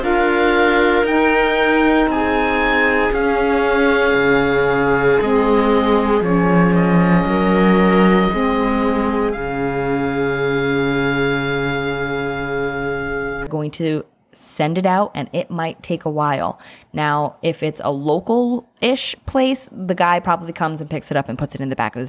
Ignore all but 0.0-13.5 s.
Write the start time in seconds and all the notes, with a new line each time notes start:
0.00 D4 F4 A#4 F5
1.02 D#4 G5
2.06 C4 G#4 G#5
3.11 C#4 F5
4.14 C#3
5.20 G#3 C4 D#5
6.20 F3 C#4 C#5
6.75 D#5
7.25 F#3 A#4
8.30 G#3 C4 G#4
9.31 C#3 C#4 F5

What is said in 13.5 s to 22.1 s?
going to send it out and it might take a while. Now, if it's a local ish place, the guy probably comes and picks it up and puts it in the back of his